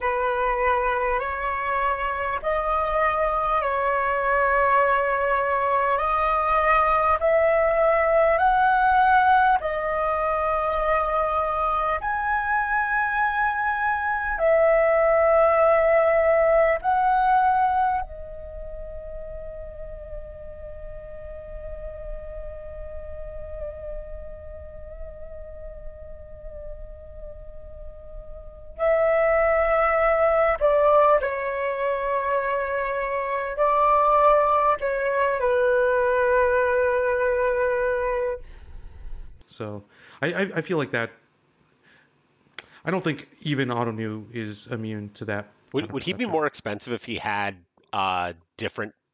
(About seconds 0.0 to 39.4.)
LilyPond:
\new Staff \with { instrumentName = "flute" } { \time 4/4 \tempo 4 = 50 b'4 cis''4 dis''4 cis''4~ | cis''4 dis''4 e''4 fis''4 | dis''2 gis''2 | e''2 fis''4 dis''4~ |
dis''1~ | dis''1 | e''4. d''8 cis''2 | d''4 cis''8 b'2~ b'8 | }